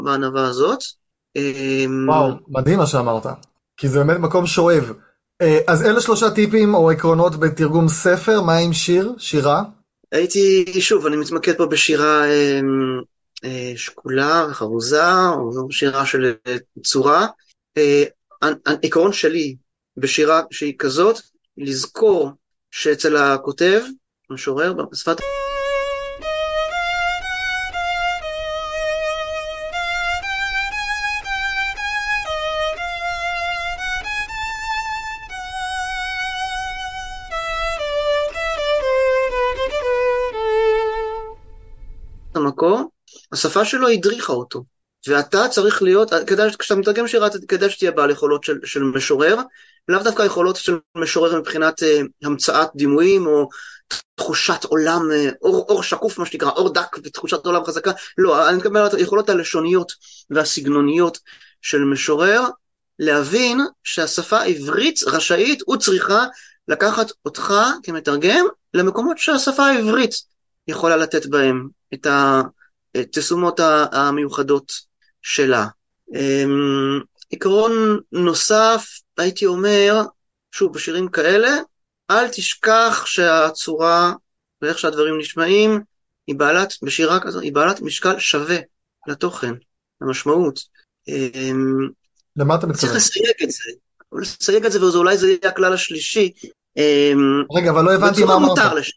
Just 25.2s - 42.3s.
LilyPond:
\new Staff \with { instrumentName = "violin" } { \time 4/4 \tempo 4 = 119 cis''2 dis''4 f''4 | fis''4 f''4 dis''2~ | dis''4 f''4 g''4 gis''4 | g''4 gis''4 dis''4 f''4~ |
f''4 fis''8 gis''8 a''2 | fis''1 | e''4 d''4 e''8 d''8 c''4 | b'8 c''16 d''16 b'4 a'2 | }